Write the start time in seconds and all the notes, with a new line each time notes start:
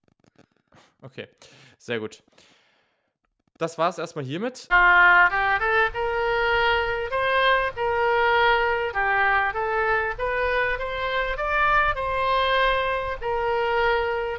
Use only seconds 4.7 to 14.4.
4.70 F4
5.30 G4
5.59 A4
5.94 A#4
7.10 C5
7.76 A#4
8.93 G4
9.53 A4
10.18 B4
10.79 C5
11.37 D5
11.95 C5
13.21 A#4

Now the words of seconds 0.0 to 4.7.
Okay, sehr gut. Das war es erstmal hiermit.